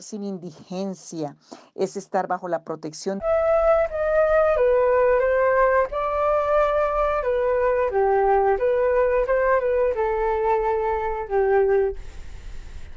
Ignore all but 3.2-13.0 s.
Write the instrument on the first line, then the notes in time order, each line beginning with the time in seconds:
flute
3.20 E5
3.90 D#5
4.56 B4
5.19 C5
5.91 D5
7.22 B4
7.90 G4
8.58 B4
9.26 C5
9.60 B4
9.94 A4
11.28 G4